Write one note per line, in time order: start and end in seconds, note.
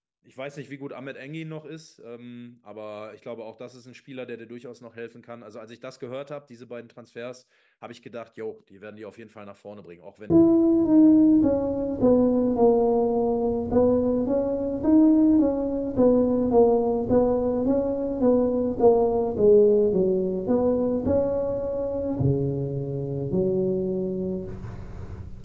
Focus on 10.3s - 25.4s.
10.30 10.85 E4
10.85 11.41 D#4
11.42 11.99 C#4
12.00 12.55 B3
12.55 13.69 A#3
13.71 14.26 B3
14.26 14.82 C#4
14.83 15.38 D#4
15.38 15.95 C#4
15.96 16.51 B3
16.51 17.07 A#3
17.09 17.65 B3
17.65 18.20 C#4
18.20 18.77 B3
18.79 19.36 A#3
19.37 19.92 G#3
19.92 20.47 F#3
20.47 21.03 B3
21.05 22.18 C#4
22.19 23.31 C#3
23.31 24.44 F#3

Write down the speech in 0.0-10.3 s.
ich weiß nicht, wie gut Ahmed Engin noch ist, ähm, aber ich glaube auch, das ist ein Spieler, der dir durchaus noch helfen kann. Also, als ich das gehört habe, diese beiden Transfers, habe ich gedacht, jo, die werden die auf jeden Fall nach vorne bringen, auch wenn